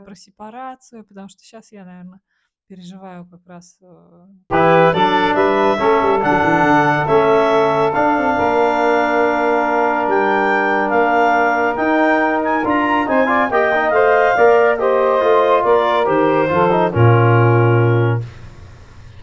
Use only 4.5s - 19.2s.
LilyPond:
<<
  \new Staff \with { instrumentName = "clarinet" } { \time 4/4 \tempo 4 = 140 b'4 d''4 e''2 | fis''2 e''2 | f''1~ | f''4 g''2 f''4~ |
f''4 g''4. gis''8 ais''4 | gis''4 g''4 f''2 | dis''2 d''4 c''4~ | c''4 ais'2. | }
  \new Staff \with { instrumentName = "saxophone" } { \time 4/4 g'4 a'4 b'4 a'4~ | a'1~ | a'4 ais'2.~ | ais'1~ |
ais'1 | c''8 d''8 dis''2 d''4 | c''2 ais'2 | a'4 f'2. | }
  \new Staff \with { instrumentName = "trombone" } { \time 4/4 e'4 d'2 cis'4 | d'2 cis'2 | d'1~ | d'1~ |
d'4 dis'2 f'4 | dis'8 f'8 g'8 dis'8 c''4 ais'4 | g'4 f'2 g'4 | f'8 dis'8 cis'2. | }
  \new Staff \with { instrumentName = "tuba" } { \time 4/4 e4 fis4 g4 a8 g8 | d16 fis16 e8 d4 a2 | d'8 c'8 ais2.~ | ais4 g2 ais4~ |
ais4 dis'2 d'4 | c'4 ais4 a4 ais4~ | ais4 a4 ais4 dis4 | f4 ais,2. | }
>>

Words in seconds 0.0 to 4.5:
про сепарацию. Потому что щас я, наверно, переживаю как раз, э,